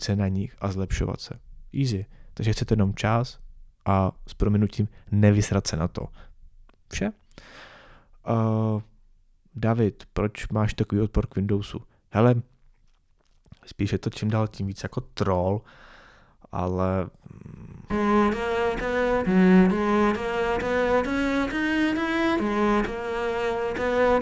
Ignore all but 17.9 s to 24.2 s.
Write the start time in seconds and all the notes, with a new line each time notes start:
17.90 G#3
18.33 A#3
18.80 B3
19.25 F#3
19.70 G#3
20.15 A#3
20.61 B3
21.04 C#4
21.51 D#4
21.96 E4
22.39 G#3
22.85 A#3
23.77 B3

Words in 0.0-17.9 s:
se na nich a zlepšovat se. Easy. Takže chcete jenom čas a s prominutím nevysrat se na to. Vše. Uh, David, proč máš takový odpor k Windowsu? Hele, spíš je to čím dál tím víc jako troll, ale